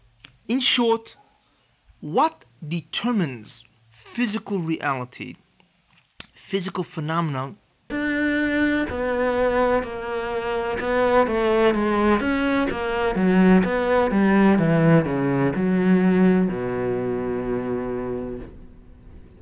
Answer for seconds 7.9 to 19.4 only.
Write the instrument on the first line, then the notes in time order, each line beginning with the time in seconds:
cello
7.90 D4
8.90 B3
9.83 A#3
10.79 B3
11.27 A3
11.74 G#3
12.20 C#4
12.70 A#3
13.15 F#3
13.64 B3
14.11 G3
14.58 E3
15.05 C#3
15.55 F#3
16.48 B2